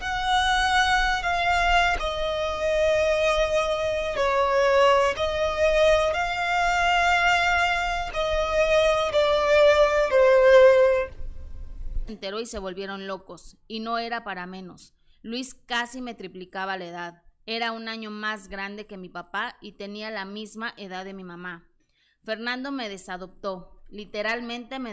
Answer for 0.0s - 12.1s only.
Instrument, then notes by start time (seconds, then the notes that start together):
violin
0.00 F#5
1.23 F5
1.99 D#5
4.16 C#5
5.16 D#5
6.13 F5
8.13 D#5
9.12 D5
10.10 C5